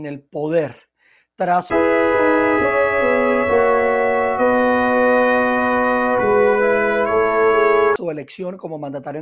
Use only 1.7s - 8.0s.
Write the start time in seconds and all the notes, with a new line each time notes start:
1.70 E4 G#4 B4 E5
2.14 D#4
2.60 C#4 C#5
3.01 B3
3.48 A#3 F#4
4.38 B3 B4 D#5
6.18 G#3 B4
6.60 E4
7.05 A3 A4 C#5
7.53 G#4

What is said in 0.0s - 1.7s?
el poder tras